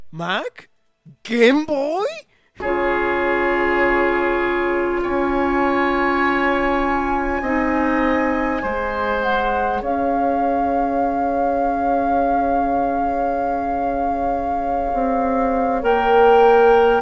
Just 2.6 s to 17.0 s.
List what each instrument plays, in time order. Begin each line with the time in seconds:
2.60 bassoon C#3, clarinet F4, oboe G#4, flute C#5
5.03 bassoon C#4, oboe C#5, flute G#5
7.41 bassoon C4, clarinet D#4, oboe D#5
8.62 bassoon G#3, clarinet G#4, oboe C5
9.22 flute F#5
9.81 bassoon C#4, oboe C#5, flute F5
14.93 bassoon C4
15.82 bassoon A#3, clarinet A#4, flute G5